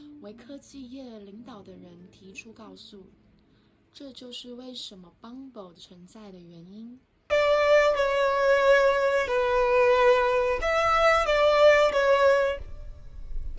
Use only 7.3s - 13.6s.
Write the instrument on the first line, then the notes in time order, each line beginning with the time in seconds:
violin
7.30 D5
7.95 C#5
9.27 B4
10.61 E5
11.25 D5
11.92 C#5